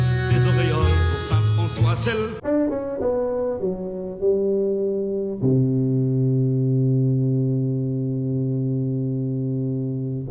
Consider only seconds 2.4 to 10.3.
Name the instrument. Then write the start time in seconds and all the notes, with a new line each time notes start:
tuba
2.44 D4
2.69 C#4
3.01 B3
3.60 F#3
4.20 G3
5.41 C3